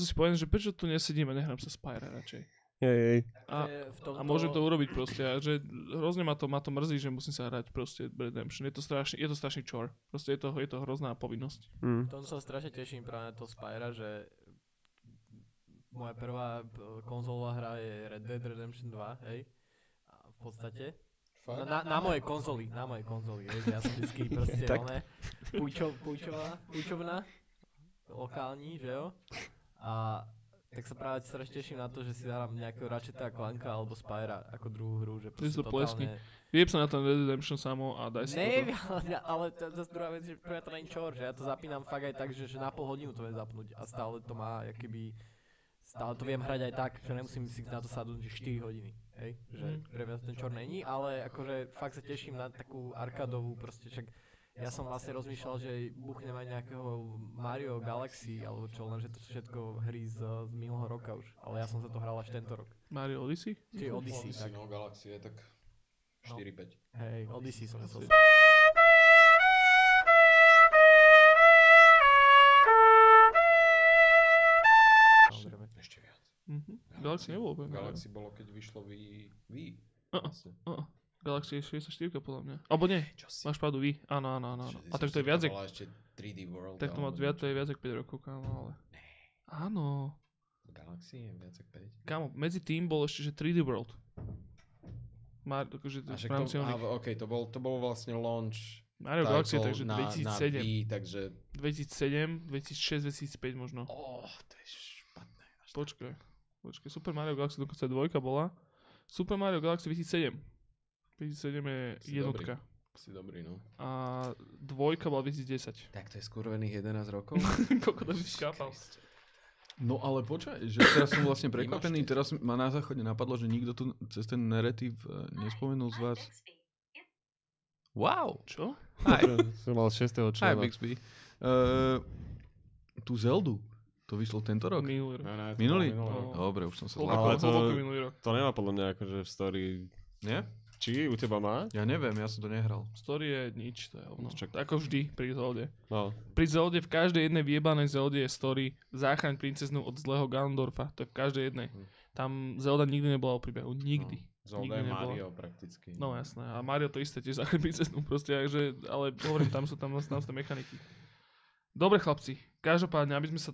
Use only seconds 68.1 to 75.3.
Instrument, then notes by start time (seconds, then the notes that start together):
trumpet
68.10 D#5
68.76 E5
69.39 F#5
70.06 E5
70.71 D#5
71.35 E5
72.00 C#5
72.66 A4
73.34 E5
74.63 A5